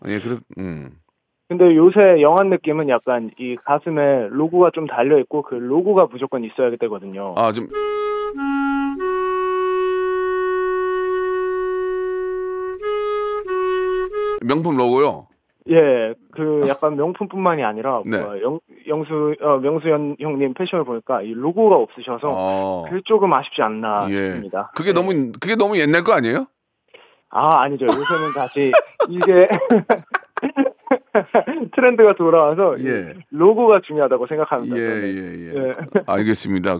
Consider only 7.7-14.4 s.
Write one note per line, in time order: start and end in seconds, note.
7.70 8.33 G#4
8.33 8.96 C#4
8.96 12.79 F#4
12.79 13.43 G#4
13.44 14.08 F#4
14.09 14.38 G#4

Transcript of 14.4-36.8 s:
명품 로고요. 예, 그 약간 명품뿐만이 아니라 네. 뭐야, 영, 영수 어, 명수현 형님 패션을 보니까 이 로고가 없으셔서 어. 그게 조금 아쉽지 않나 예. 싶습니다. 그게 예. 너무 그게 너무 옛날 거 아니에요? 아 아니죠. 요새는 다시 이게 트렌드가 돌아와서 이 예. 로고가 중요하다고 생각합니다. 예. 예, 예. 예. 알겠습니다.